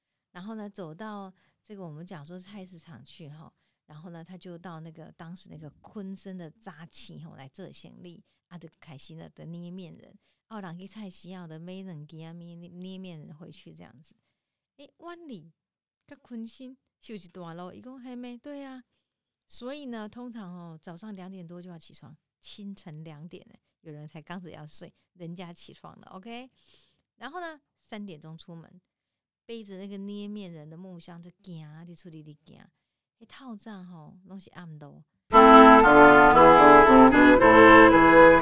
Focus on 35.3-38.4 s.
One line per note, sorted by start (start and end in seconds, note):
35.31 35.84 A3
35.31 35.80 C4
35.31 35.82 E4
35.31 36.36 A4
35.80 36.32 D3
35.80 36.85 B3
35.80 36.34 F4
36.32 36.58 E3
36.32 37.10 E4
36.32 36.84 G#4
36.58 36.84 D3
36.84 37.12 C3
36.84 37.11 C4
36.84 37.11 A4
37.10 37.38 B2
37.10 37.37 D4
37.10 37.36 G#4
37.10 37.39 B4
37.37 37.92 A2
37.37 38.42 E4
37.37 37.91 A4
37.37 37.90 C5
37.90 38.42 E3
37.90 38.42 G#4
37.90 38.42 B4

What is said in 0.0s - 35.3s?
然后呢走到这个我们讲说菜市场去哈，然后呢他就到那个当时那个昆生的扎旗吼来做行李，啊，的开心了的捏面人，奥朗去菜西奥的没人给啊捏捏面人回去这样子。诶，湾里跟昆新。休息多了，一共还没对啊，所以呢，通常哦，早上两点多就要起床，清晨两点呢，有人才刚子要睡，人家起床了，OK，然后呢，三点钟出门，背着那个捏面人的木箱就行，你出去你行，那套帐吼拢是暗的，